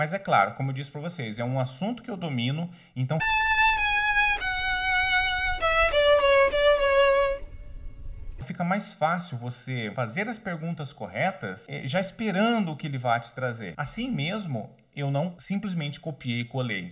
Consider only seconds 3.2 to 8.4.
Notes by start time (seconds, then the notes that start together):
3.20 A5
3.77 G#5
4.40 F#5
5.61 E5
5.91 D5
6.20 C#5
6.52 D5
6.79 C#5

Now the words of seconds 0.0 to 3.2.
Mas é claro, como eu disse para vocês, é um assunto que eu domino, então